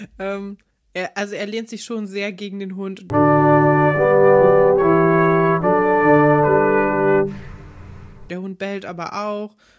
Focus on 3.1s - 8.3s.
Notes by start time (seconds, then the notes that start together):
3.10 D3 D4 F#4 D5
3.95 G3 B3 G4
4.40 F#3
4.76 E3 E4 C#5
5.61 F#3 D4 A4 D5
6.02 D3
6.43 G3 B4
6.88 G4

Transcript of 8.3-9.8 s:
Der Hund bellt aber auch.